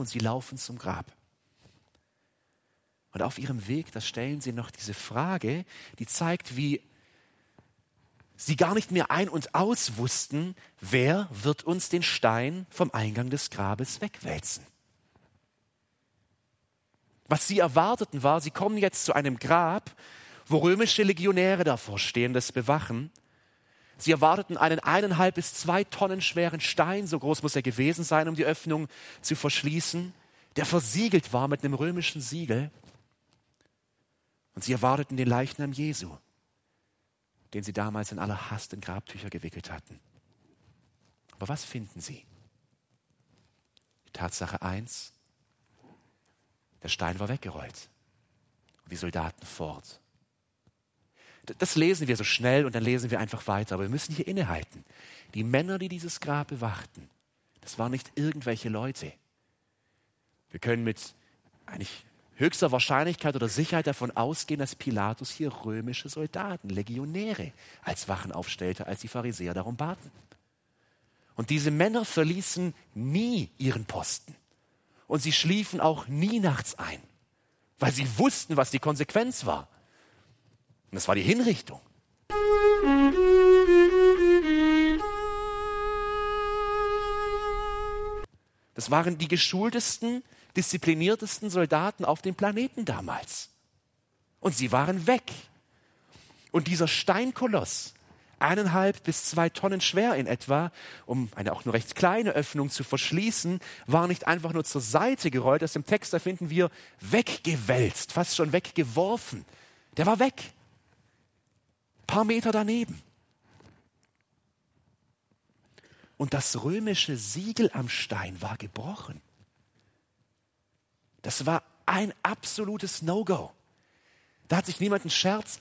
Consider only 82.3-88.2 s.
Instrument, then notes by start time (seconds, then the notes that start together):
viola
82.30 G#4
82.83 C#4
83.12 F#4
83.66 F4
83.88 F#4
84.17 F4
84.42 D#4
84.99 G#4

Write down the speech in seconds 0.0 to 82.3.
und sie laufen zum Grab. Und auf ihrem Weg, da stellen sie noch diese Frage, die zeigt, wie sie gar nicht mehr ein und aus wussten, wer wird uns den Stein vom Eingang des Grabes wegwälzen. Was sie erwarteten war, sie kommen jetzt zu einem Grab, wo römische Legionäre davor stehen, das bewachen. Sie erwarteten einen eineinhalb bis zwei Tonnen schweren Stein, so groß muss er gewesen sein, um die Öffnung zu verschließen, der versiegelt war mit einem römischen Siegel. Und sie erwarteten den Leichnam Jesu den sie damals in aller Hast in Grabtücher gewickelt hatten. Aber was finden sie? Tatsache eins, der Stein war weggerollt und die Soldaten fort. Das lesen wir so schnell und dann lesen wir einfach weiter, aber wir müssen hier innehalten. Die Männer, die dieses Grab bewachten, das waren nicht irgendwelche Leute. Wir können mit eigentlich höchster Wahrscheinlichkeit oder Sicherheit davon ausgehen, dass Pilatus hier römische Soldaten, Legionäre als Wachen aufstellte, als die Pharisäer darum baten. Und diese Männer verließen nie ihren Posten. Und sie schliefen auch nie nachts ein, weil sie wussten, was die Konsequenz war. Und das war die Hinrichtung.